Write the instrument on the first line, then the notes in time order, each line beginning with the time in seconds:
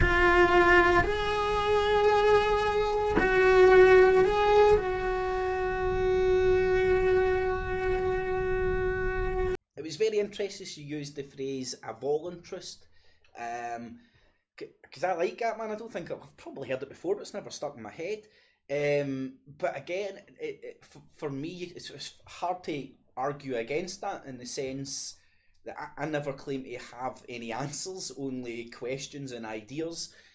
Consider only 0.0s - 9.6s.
cello
0.00 F4
1.03 G#4
3.19 F#4
4.24 G#4
4.77 F#4